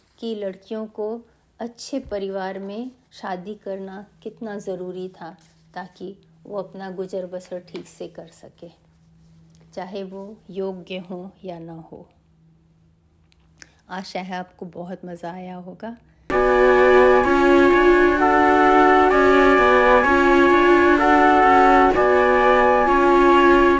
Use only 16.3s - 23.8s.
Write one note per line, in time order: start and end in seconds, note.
16.30 17.24 B3
16.30 17.24 F#4
16.30 17.24 D5
16.30 18.18 G#5
17.24 17.71 C#4
17.24 18.16 F4
17.24 18.18 C#5
17.73 19.11 D4
18.16 20.03 F#4
18.16 19.09 A4
18.16 19.09 F#5
19.09 19.58 C#4
19.09 20.03 D5
19.09 20.97 G#5
19.58 20.04 B3
20.03 20.50 C#4
20.03 21.00 F4
20.03 20.97 C#5
20.50 21.43 D4
20.98 22.84 F#4
20.98 21.92 A4
20.98 21.92 F#5
21.43 21.90 C#4
21.94 22.87 B3
21.94 22.87 D5
21.94 23.79 G#5
22.84 23.79 C#4
22.84 23.78 F4
22.84 23.79 C#5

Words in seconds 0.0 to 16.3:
कि लड़कियों को अच्छे परिवार में शादी करना कितना ज़रूरी था ताकि वो अपना गुजर बसर ठीक से कर सके। चाहे वो योग्य हो या ना हो। आशा है आपको बहुत मज़ा आया होगा।